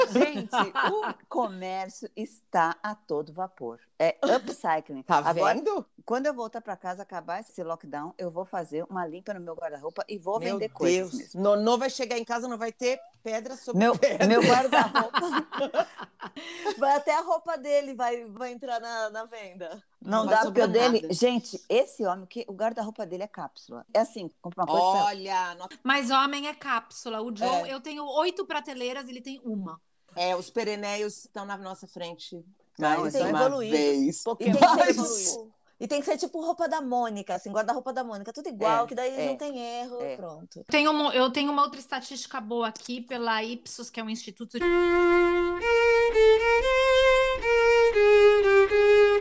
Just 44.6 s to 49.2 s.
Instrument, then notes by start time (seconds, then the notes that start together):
violin
44.60 F4
45.60 A#4
46.13 A4
46.39 A#4
46.61 C5
47.41 A#4
47.93 G#4
48.43 G4
48.69 G#4